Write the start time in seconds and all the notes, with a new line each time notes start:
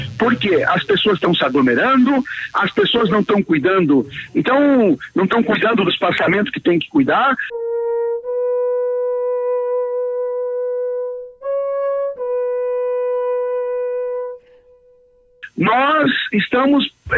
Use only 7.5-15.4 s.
7.50 A#4
8.23 B4
11.41 C#5
12.16 B4